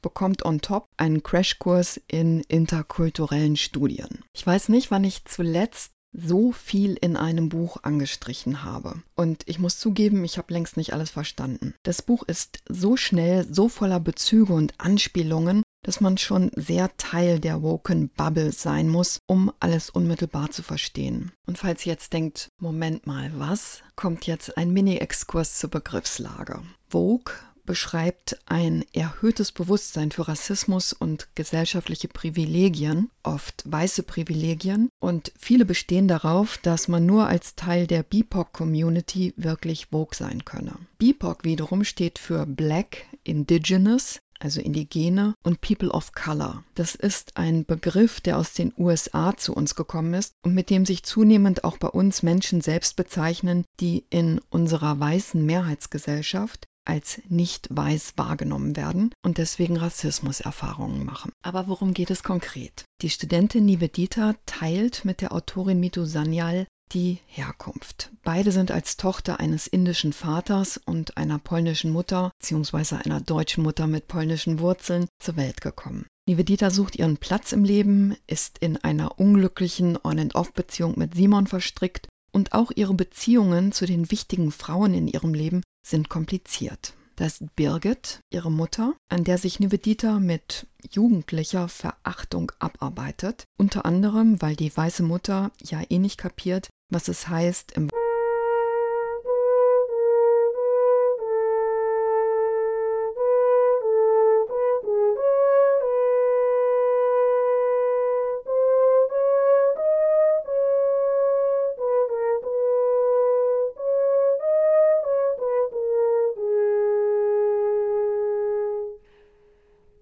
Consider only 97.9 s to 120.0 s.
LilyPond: \new Staff \with { instrumentName = "horn" } { \time 4/4 \tempo 4 = 91 ais'2 b'4 ais'4 | b'4 a'2. | b'4 a'4 b'8 gis'8 cis''4 | b'1 |
c''4 cis''4 dis''4 cis''4~ | cis''4 b'8 ais'8 b'2 | cis''4 dis''4 cis''8 b'8 ais'4 | gis'1 | }